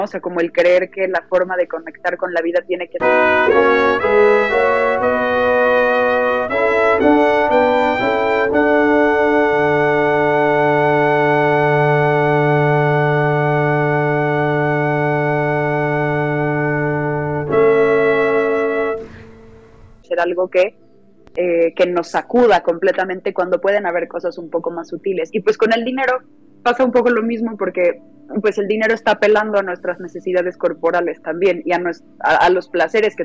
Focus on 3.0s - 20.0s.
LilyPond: <<
  \new Staff \with { instrumentName = "trumpet" } { \time 4/4 \tempo 4 = 120 b'4 cis''4 e''2 | dis''2. e''4 | fis''4 g''2 fis''4~ | fis''1~ |
fis''1~ | fis''1~ | fis''1~ | fis''4 e''2. | }
  \new Staff \with { instrumentName = "horn" } { \time 4/4 fis'2 b'4 cis''4 | b'2. a'4~ | a'4 b'4 a'2~ | a'1~ |
a'1~ | a'1~ | a'1~ | a'1 | }
  \new Staff \with { instrumentName = "trombone" } { \time 4/4 dis'4 cis'4 gis'4 fis'4~ | fis'2. e'4 | d'2 e'4 d'4~ | d'1~ |
d'1~ | d'1~ | d'1~ | d'4 cis'2. | }
  \new Staff \with { instrumentName = "tuba" } { \time 4/4 b4 ais4 gis4 ais4 | b2. cis'4 | d'4 b4 cis'4 d'4~ | d'4 d2.~ |
d1~ | d1~ | d1~ | d4 a2. | }
>>